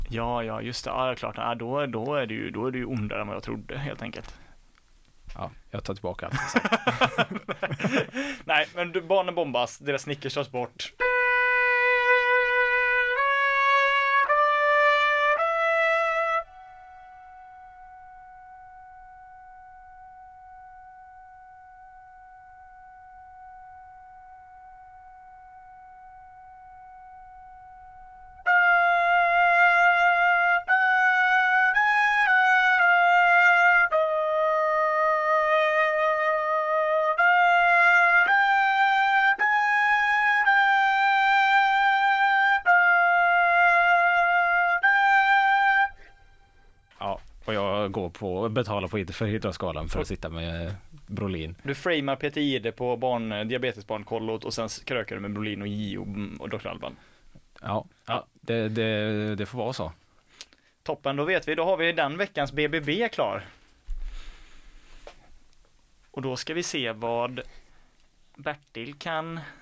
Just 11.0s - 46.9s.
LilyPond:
\new Staff \with { instrumentName = "trumpet" } { \time 4/4 \tempo 4 = 55 b'2 cis''4 d''4 | e''4 fis''2.~ | fis''1~ | fis''1 |
f''2 fis''4 gis''8 fis''8 | f''4 dis''2. | f''4 g''4 gis''4 g''4~ | g''4 f''2 g''4 | }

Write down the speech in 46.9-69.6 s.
Ja, och jag går på betalar på för för att sitta med Brolin. Du framar Peter Jihde på barn, diabetesbarnkollot och sen krökar du med Brolin och Gio och Dr. Alban. Ja, ja det, det, det får vara så. Toppen, då vet vi. Då har vi den veckans BBB klar. Och då ska vi se vad Bertil kan